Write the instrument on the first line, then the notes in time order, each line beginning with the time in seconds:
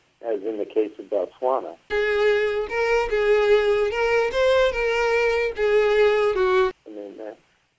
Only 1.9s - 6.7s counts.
violin
1.90 G#4
2.69 A#4
3.10 G#4
3.90 A#4
4.32 C5
4.72 A#4
5.56 G#4
6.35 F#4